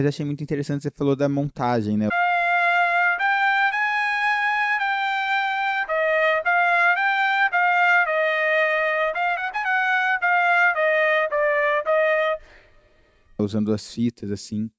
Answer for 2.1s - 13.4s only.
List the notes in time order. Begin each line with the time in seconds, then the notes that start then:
2.10 F5
3.19 G5
3.71 G#5
4.79 G5
5.88 D#5
6.44 F5
6.96 G5
7.52 F5
8.06 D#5
9.14 F5
9.37 F#5
9.53 G#5
9.64 F#5
10.21 F5
10.74 D#5
11.31 D5
11.85 D#5